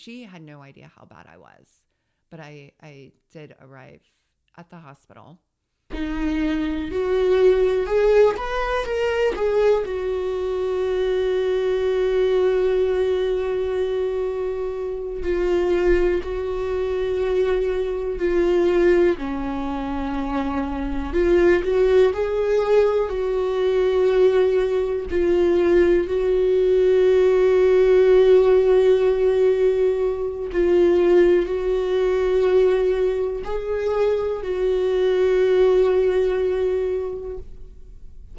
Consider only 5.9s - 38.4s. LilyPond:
\new Staff \with { instrumentName = "viola" } { \time 4/4 \tempo 4 = 61 dis'4 fis'4 gis'8 b'8 ais'8 gis'8 | fis'1~ | fis'4. f'4 fis'4.~ | fis'8 f'4 cis'2 f'8 |
fis'8 gis'4 fis'2 f'8~ | f'8 fis'2.~ fis'8~ | fis'4 f'4 fis'2 | gis'4 fis'2. | }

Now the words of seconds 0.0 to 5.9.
she had no idea how bad I was. But I, I did arrive at the hospital.